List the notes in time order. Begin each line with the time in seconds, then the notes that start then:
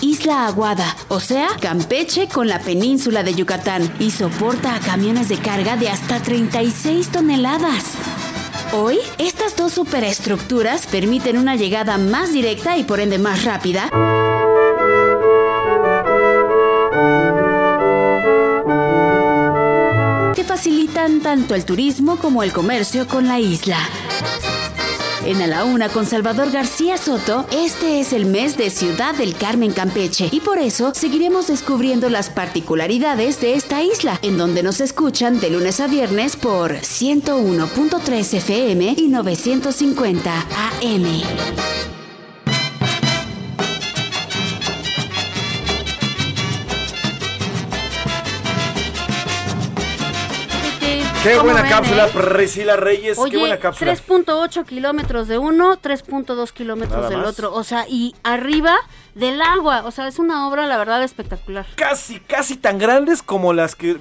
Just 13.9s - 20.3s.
13.90 A2 E4 A4 C#5
14.35 A3
14.54 D5
14.76 G#3 B4 E5
15.19 A3 A4 C#5
15.64 G#3 F#4
15.82 F#3 D5
16.03 G#3 E4 B4 E5
16.46 A3 A4 C#5
16.91 D3 D4 F#5
17.15 E3
17.35 F#3 D5
17.77 G3 B4 E5
18.21 A3 C#4 A4
18.63 D3 D4 F#5
18.87 E3
19.09 F#3
19.27 D3
19.49 A3 E5
19.71 E4
19.90 A2 C#4 A4
20.17 G4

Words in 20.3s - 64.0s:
que facilitan tanto el turismo como el comercio con la isla. En A la Una con Salvador García Soto, este es el mes de Ciudad del Carmen Campeche y por eso seguiremos descubriendo las particularidades de esta isla, en donde nos escuchan de lunes a viernes por 101.3 FM y 950 AM. Qué ¿Cómo buena ven, cápsula, eh? Priscila Reyes. Oye, qué buena cápsula. 3.8 kilómetros de uno, 3.2 kilómetros del otro. O sea, y arriba del agua. O sea, es una obra, la verdad, espectacular. Casi, casi tan grandes como las que,